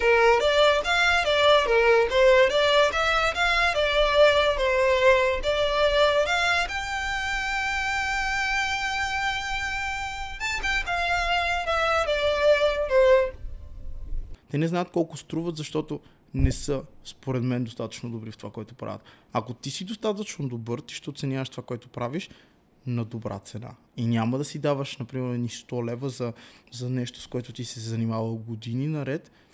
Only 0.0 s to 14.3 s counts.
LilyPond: \new Staff \with { instrumentName = "violin" } { \time 4/4 \tempo 4 = 144 ais'4 d''4 f''4 d''4 | ais'4 c''4 d''4 e''4 | f''4 d''2 c''4~ | c''4 d''2 f''4 |
g''1~ | g''1~ | g''4 a''8 g''8 f''2 | e''4 d''2 c''4 | }